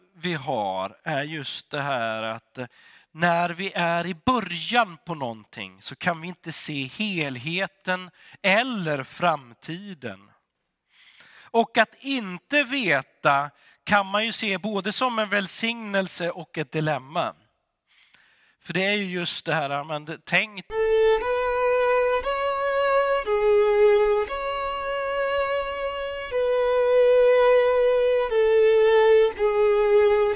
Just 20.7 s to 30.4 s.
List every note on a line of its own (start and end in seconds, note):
20.70 21.21 A4
21.21 22.23 B4
22.23 23.25 C#5
23.25 24.26 G#4
24.28 26.31 C#5
26.31 28.29 B4
28.29 29.31 A4
29.37 30.36 G#4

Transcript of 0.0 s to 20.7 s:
vi har är just det här att eh, när vi är i början på någonting så kan vi inte se helheten eller framtiden. Och att inte veta kan man ju se både som en välsignelse och ett dilemma. För det är ju just det här, men tänk